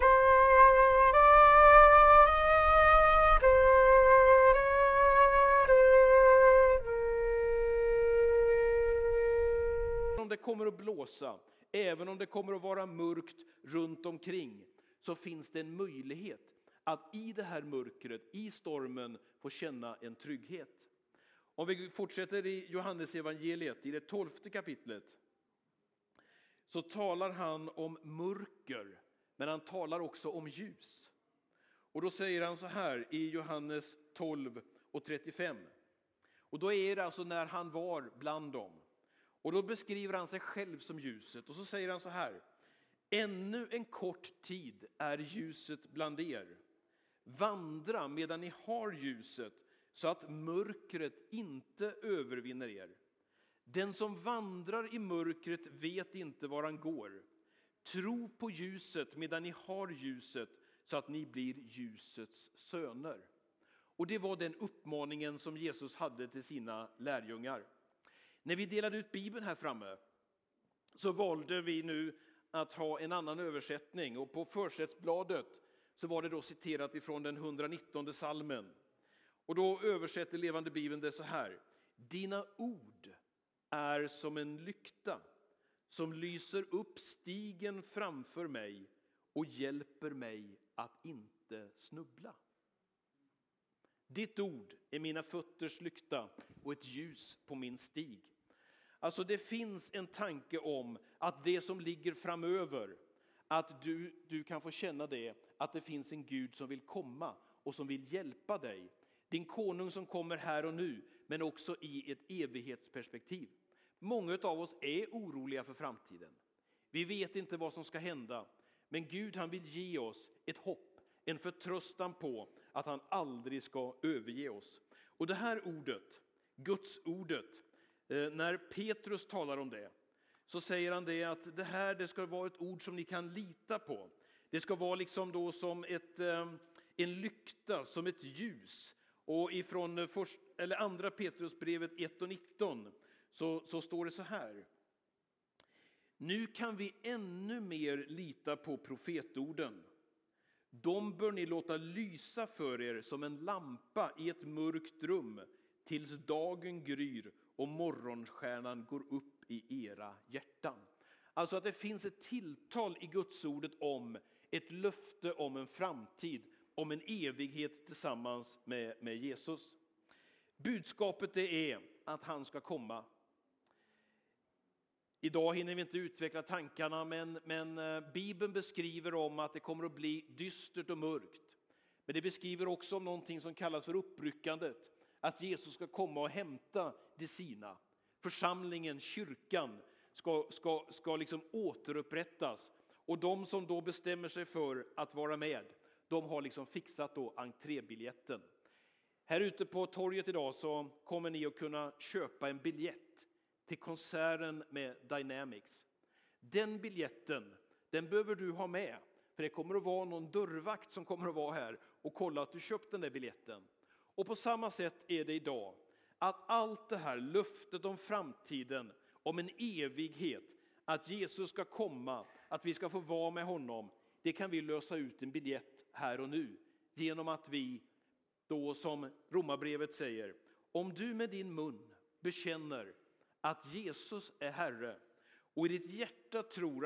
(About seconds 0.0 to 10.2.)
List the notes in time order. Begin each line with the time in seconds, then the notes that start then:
0.00 C5
1.13 D5
2.25 D#5
3.41 C5
4.53 C#5
5.67 C5
6.78 A#4